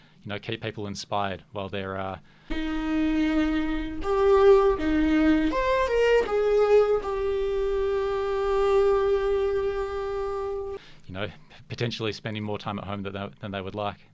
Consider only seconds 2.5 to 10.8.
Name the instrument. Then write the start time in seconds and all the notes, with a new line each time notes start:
viola
2.50 D#4
4.02 G4
4.77 D#4
5.51 C5
5.87 A#4
6.26 G#4
7.02 G4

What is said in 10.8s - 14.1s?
you know, potentially spending more time at home than they, than they would like.